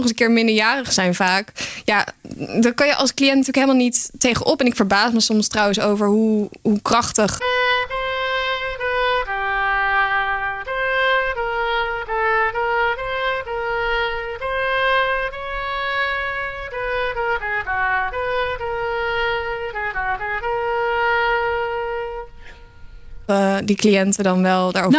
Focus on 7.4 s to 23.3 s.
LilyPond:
\new Staff \with { instrumentName = "oboe" } { \time 4/4 \tempo 4 = 129 b'4 c''2 b'4 | g'2. c''4~ | c''8 ais'4. a'4 ais'4 | c''4 ais'2 c''4~ |
c''4 cis''2. | b'4 ais'8 gis'8 fis'4 b'4 | ais'2~ ais'8 gis'8 fis'8 gis'8 | ais'1 | }